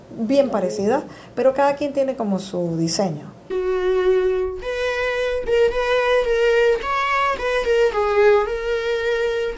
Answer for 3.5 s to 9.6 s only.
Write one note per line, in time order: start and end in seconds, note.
3.50 4.60 F#4
4.62 5.44 B4
5.46 5.72 A#4
5.72 6.24 B4
6.24 6.80 A#4
6.82 7.37 C#5
7.38 7.65 B4
7.65 7.92 A#4
7.92 8.46 G#4
8.46 9.56 A#4